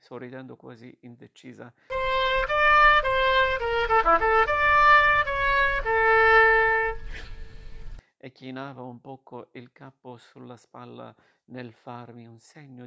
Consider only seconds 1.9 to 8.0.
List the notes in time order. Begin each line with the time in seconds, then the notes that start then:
1.90 C5
2.48 D5
3.03 C5
3.60 A#4
3.88 A4
4.04 E4
4.19 A4
4.46 D5
5.25 C#5
5.85 A4